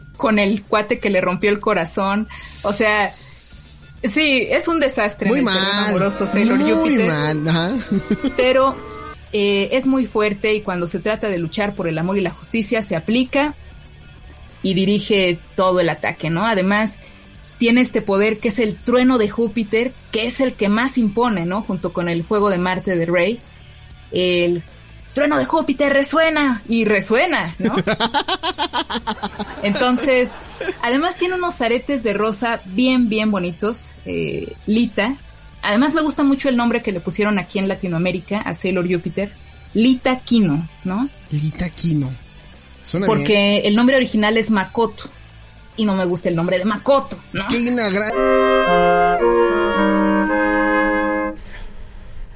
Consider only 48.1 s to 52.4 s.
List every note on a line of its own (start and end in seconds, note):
48.10 48.65 C4
48.10 48.65 G4
48.10 49.17 C5
48.10 48.65 D#5
48.65 49.18 F3
48.65 49.17 G#4
48.65 49.19 F5
49.17 49.45 A#3
49.17 49.71 F4
49.17 50.25 A#4
49.17 50.26 C#5
49.49 49.74 G#3
49.73 50.27 G3
49.73 51.34 D#4
50.27 51.34 G#3
50.27 51.35 G#4
50.27 51.35 C5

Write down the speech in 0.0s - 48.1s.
con el cuate que le rompió el corazón. O sea, sí, es un desastre. Muy mal. Amoroso Sailor muy mal, Pero eh, es muy fuerte y cuando se trata de luchar por el amor y la justicia se aplica y dirige todo el ataque, ¿no? Además, tiene este poder que es el trueno de Júpiter, que es el que más impone, ¿no? Junto con el fuego de Marte de Rey. El trueno de Júpiter resuena y resuena, ¿no? Entonces, además tiene unos aretes de rosa bien, bien bonitos, eh, Lita. Además me gusta mucho el nombre que le pusieron aquí en Latinoamérica a Sailor Júpiter, Lita Kino, ¿no? Lita Kino. Porque el nombre original es Makoto y no me gusta el nombre de Makoto. Es que hay una gran.